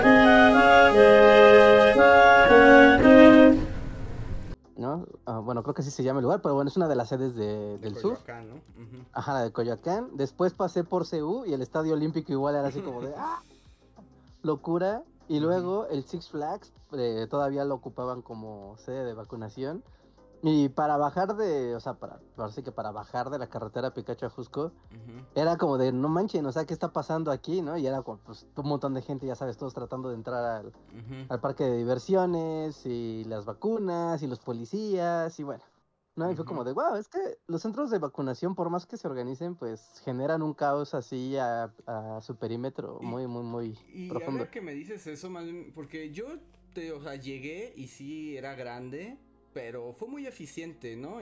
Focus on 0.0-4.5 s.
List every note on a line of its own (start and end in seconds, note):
0.00 0.54 C4
0.00 2.46 G#4
0.00 0.53 D#5
0.00 0.25 G#5
0.25 0.50 F#5
0.52 0.91 C#4
0.52 0.93 C#5
0.52 0.91 F5
0.91 1.94 G#3
0.91 1.96 C5
0.91 1.95 D#5
1.95 2.46 C#4
1.95 2.99 C#5
1.95 2.47 F5
2.46 2.99 A#3
2.46 2.98 C#4
2.46 2.99 F#5
2.99 3.53 C4
2.99 3.54 D#4
2.99 3.51 C5
2.99 3.52 D#5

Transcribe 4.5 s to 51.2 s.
¿no? Ah, bueno, creo que así se llama el lugar, pero bueno, es una de las sedes de- De del sur. Coyoacán, ¿no? Ujú. Ajá, la de Coyoacán. Después pasé por CU y el Estadio Olímpico igual era así como de ¡ah! locura. Y luego el Six Flags eh, todavía lo ocupaban como sede de vacunación. Y para bajar de, o sea, para, sí que para bajar de la carretera Picacho a Jusco, era como de, no manchen, o sea, ¿qué está pasando aquí, no? Y era como, pues, un montón de gente, ya sabes, todos tratando de entrar al, parque de diversiones y las vacunas y los policías y bueno. No, y fue como de, wow, es que los centros de vacunación, por más que se organicen, pues generan un caos así a, a su perímetro Y- muy, muy, muy Y profundo. ahora que me dices eso, más porque yo, te, o sea, llegué y sí era grande, pero fue muy eficiente, ¿no?